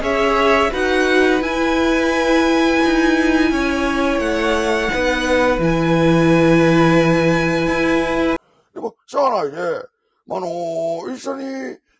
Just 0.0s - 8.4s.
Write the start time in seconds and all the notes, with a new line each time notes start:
0.00 C#4 G#4 C#5 E5
0.70 D#4 F#4 B4 F#5
1.41 E4 G#5
2.84 D#4
3.50 C#4 C#5
4.18 A3 F#5
4.91 B3 D#4 B4
5.58 E3 E4 G#5
7.67 E4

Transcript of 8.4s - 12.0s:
でも、しゃあないで、あのー、一緒に、